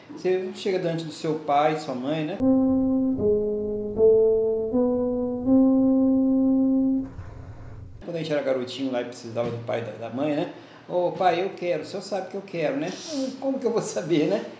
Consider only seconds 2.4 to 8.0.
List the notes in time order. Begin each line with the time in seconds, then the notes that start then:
2.40 C4
3.18 G#3
3.96 A3
4.71 B3
5.45 C4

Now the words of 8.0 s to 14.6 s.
Quando a gente era garotinho lá e precisava do pai da mãe, né? Ô oh, pai, eu quero, o senhor sabe que eu quero, né? Como que eu vou saber, né?